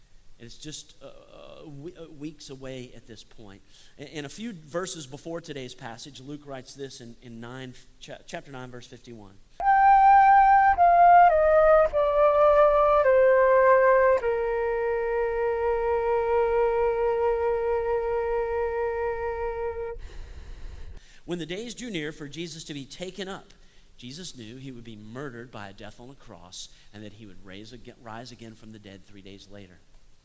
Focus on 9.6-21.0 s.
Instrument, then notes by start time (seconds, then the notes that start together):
flute
9.60 G5
10.76 F5
11.29 D#5
11.92 D5
13.04 C5
14.20 A#4